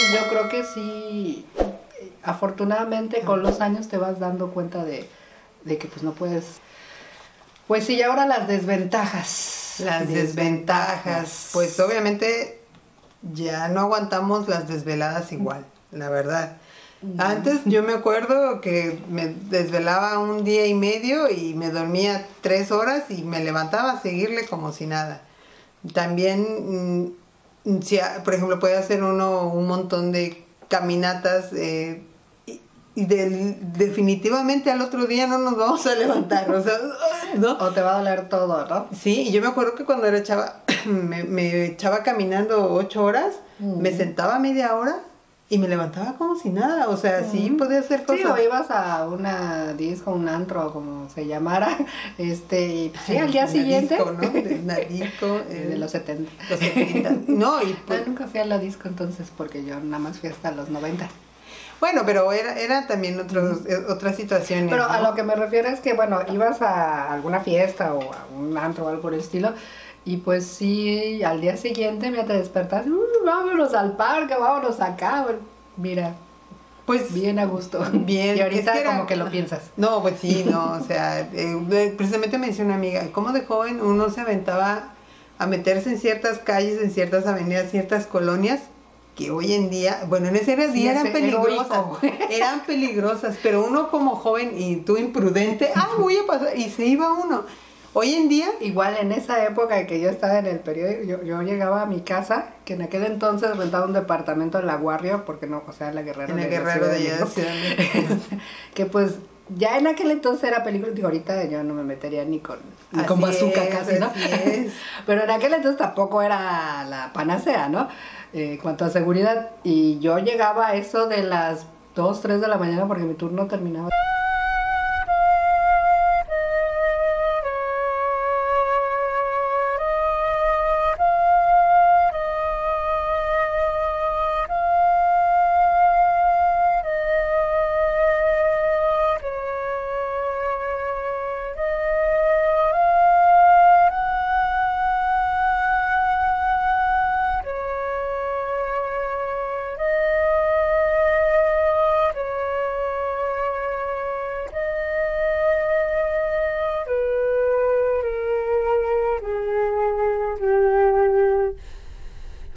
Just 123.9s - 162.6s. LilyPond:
\new Staff \with { instrumentName = "flute" } { \time 4/4 \tempo 4 = 51 fis''4 f''4 dis''4 cis''4~ | cis''4 dis''4 f''4 dis''4~ | dis''4 f''2 dis''4~ | dis''4 cis''2 dis''4 |
f''4 fis''2. | cis''2 dis''2 | cis''2 dis''2 | b'4 ais'4 gis'4 g'4 | }